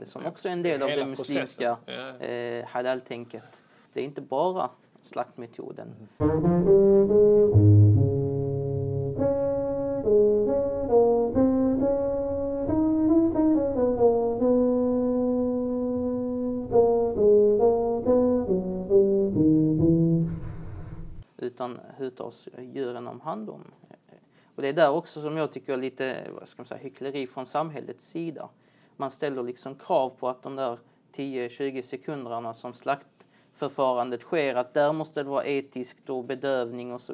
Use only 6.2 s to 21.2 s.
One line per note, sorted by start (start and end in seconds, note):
6.20 6.40 D#3
6.42 6.64 F3
6.65 7.08 G3
7.08 7.51 G#3
7.52 7.94 G#2
7.94 9.15 C#3
9.18 10.04 C#4
10.04 10.46 G#3
10.46 10.89 C#4
10.89 11.32 A#3
11.34 11.78 C4
11.80 12.67 C#4
12.68 13.08 D#4
13.08 13.30 E4
13.34 13.55 D#4
13.55 13.75 C#4
13.75 13.96 B3
13.96 14.39 A#3
14.39 16.69 B3
16.71 17.15 A#3
17.16 17.59 G#3
17.59 18.03 A#3
18.05 18.47 B3
18.47 18.89 F#3
18.89 19.32 G3
19.35 19.79 D#3
19.79 20.23 E3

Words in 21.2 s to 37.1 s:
Utan hur tas djuren om hand om? Och det är där också som jag tycker är lite vad ska man säga, hyckleri från samhällets sida. Man ställer liksom krav på att de där 10-20 sekunderna som slaktförfarandet sker, att där måste det vara etiskt och bedövning och så